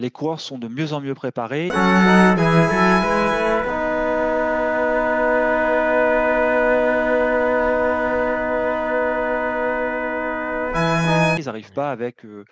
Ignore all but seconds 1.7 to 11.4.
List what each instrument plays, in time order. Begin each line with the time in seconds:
1.70 cello F#3, trombone C#4, trumpet A4, violin F#5
2.05 trombone D#4
2.36 cello E3, trombone E4, trumpet G#4, violin G#5
2.69 cello F#3, trumpet A4
3.01 cello G#3, trumpet B4
3.32 cello A3
3.65 cello B3, trombone D#4, violin F#5
10.72 cello E3, trombone E4, violin G#5
11.07 trombone D#4